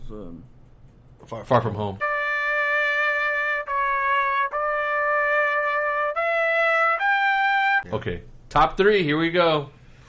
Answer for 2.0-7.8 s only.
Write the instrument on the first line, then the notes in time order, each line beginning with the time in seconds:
trumpet
2.00 D5
3.67 C#5
4.52 D5
6.15 E5
6.99 G5